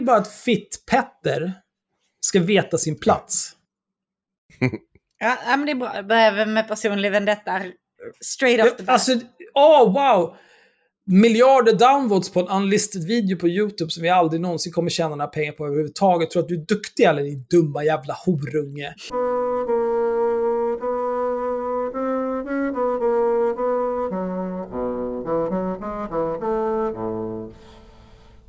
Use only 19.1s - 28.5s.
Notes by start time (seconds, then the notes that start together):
19.10 B3
19.65 A#3
20.79 B3
21.92 C4
22.44 C#4
22.73 B3
22.99 A#3
23.55 B3
24.10 F#3
24.69 B2
25.24 E3
25.49 F#3
25.80 G#3
26.09 E3
26.39 A3
26.92 A2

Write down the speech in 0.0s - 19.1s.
bara att Fitt-Petter ska veta sin plats. Ja, men det är bra. Behöver med personlig vendetta straight off the bat. Alltså, åh wow! Miljarder downvotes på en unlisted video på YouTube som vi aldrig någonsin kommer tjäna några pengar på överhuvudtaget. Tror att du är duktig eller din dumma jävla horunge.